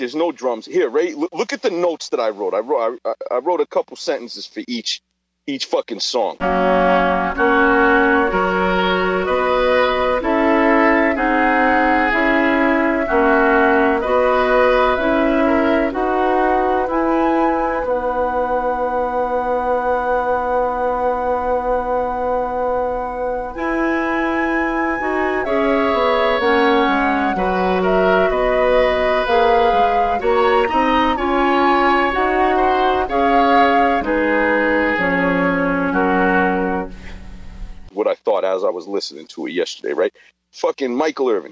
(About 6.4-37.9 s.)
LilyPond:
<<
  \new Staff \with { instrumentName = "flute" } { \time 4/4 \tempo 4 = 63 fis'4 cis''2 dis''4 | e''4 fis''4 e''2 | dis''4 e''4 fis''4 gis''4 | fis''1~ |
fis''2 gis''2 | e''4 fis''4. e''8 dis''4 | f''4 ais''4 gis''4 fis''4 | f''4 b'4 cis''4 ais'4 | }
  \new Staff \with { instrumentName = "oboe" } { \time 4/4 cis'4 fis'4 ais'4 b'4 | a'4 gis'2 fis'4 | b'4. ais'8 b'2~ | b'1~ |
b'1 | cis''2 b'8 ais'8 b'4~ | b'4 cis''8 dis''8 cis''4. c''8 | cis''4 gis'2 fis'4 | }
  \new Staff \with { instrumentName = "clarinet" } { \time 4/4 ais4 cis'4 fis'2 | e'4 dis'4 e'4 cis'4 | fis'4 e'4 fis'4 e'4 | dis'1~ |
dis'2 e'4. fis'8 | gis'4 cis'4 fis'2 | gis'4 fis'8 dis'8 f'4 fis'4 | gis'4 dis'4 cis'2 | }
  \new Staff \with { instrumentName = "bassoon" } { \time 4/4 fis4 ais4 fis4 b4 | cis'4 c'4 cis'4 ais4 | b4 cis'4 dis'4 e'4 | b1~ |
b2 e'4. dis'8 | cis'8 b8 ais8 gis8 fis4 b4 | ais8 gis8 ais8 c'8 cis'4 dis'4 | cis'4 gis4 f4 fis4 | }
>>